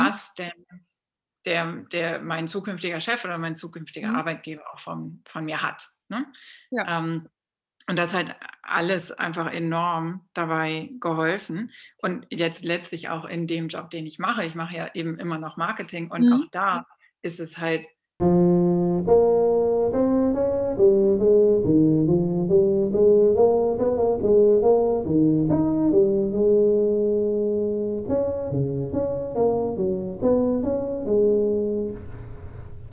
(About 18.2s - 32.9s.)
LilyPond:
\new Staff \with { instrumentName = "tuba" } { \time 4/4 \tempo 4 = 140 f2 ais2 | c'4 cis'4 g4 gis4 | dis4 f4 g4 gis4 | ais4 b8 ais8 gis4 ais4 |
dis4 dis'4 g4 gis4~ | gis2. cis'4 | cis4 cis'4 ais4 fis4 | b4 cis'4 gis2 | }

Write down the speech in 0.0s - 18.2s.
was denn der, der mein zukünftiger Chef oder mein zukünftiger mhm. Arbeitgeber auch von, von mir hat. Ne? Ja. Ähm, und das hat alles einfach enorm dabei geholfen. Und jetzt letztlich auch in dem Job, den ich mache. Ich mache ja eben immer noch Marketing und mhm. auch da ist es halt